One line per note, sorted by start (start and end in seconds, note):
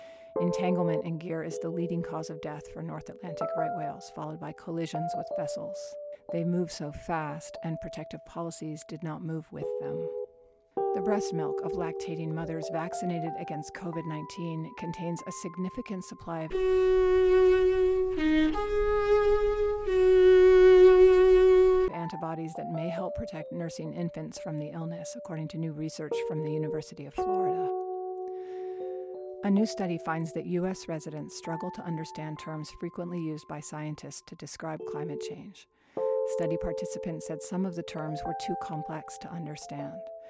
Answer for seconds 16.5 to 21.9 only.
16.52 18.17 F#4
18.17 18.50 D#4
18.53 19.86 G#4
19.86 21.88 F#4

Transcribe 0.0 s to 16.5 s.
Entanglement in gear is the leading cause of death for North Atlantic right whales, followed by collisions with vessels. They move so fast, and protective policies did not move with them. The breast milk of lactating mothers vaccinated against COVID 19 contains a significant supply of